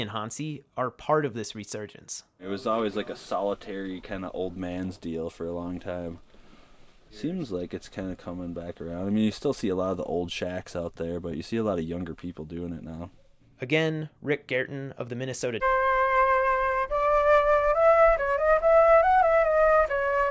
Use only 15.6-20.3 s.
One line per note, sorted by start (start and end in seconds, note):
15.60 16.89 C5
16.89 17.74 D5
17.74 18.17 E5
18.17 18.38 C#5
18.38 18.59 D#5
18.61 19.02 E5
19.02 19.22 F#5
19.22 19.44 E5
19.44 19.86 D#5
19.89 20.30 C#5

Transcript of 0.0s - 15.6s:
and Hansi are part of this resurgence. It was always like a solitary kind of old man's deal for a long time. Seems like it's kind of coming back around. I mean, you still see a lot of the old shacks out there, but you see a lot of younger people doing it now. Again, Rick Gerton of the Minnesota